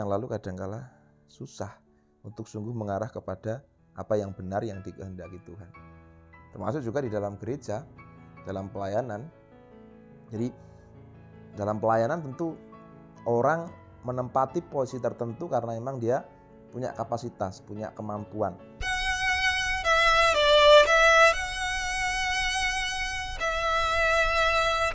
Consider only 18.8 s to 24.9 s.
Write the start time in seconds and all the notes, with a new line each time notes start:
18.81 F#5
19.83 E5
20.34 D5
20.86 E5
21.33 F#5
23.40 E5